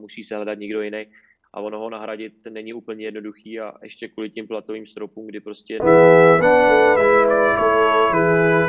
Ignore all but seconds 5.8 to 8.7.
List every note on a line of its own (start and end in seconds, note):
5.80 6.39 E3
5.80 6.38 B3
5.80 6.38 G#4
5.80 6.41 E5
6.38 6.68 B3
6.38 6.98 D4
6.38 7.54 B4
6.38 6.96 F#5
6.68 6.96 A3
6.96 7.54 G#3
6.96 8.69 E4
6.96 7.25 E5
7.29 7.56 D5
7.56 8.09 A3
7.56 8.13 A4
7.56 8.13 C#5
8.09 8.67 E3
8.09 8.69 G#4
8.09 8.69 B4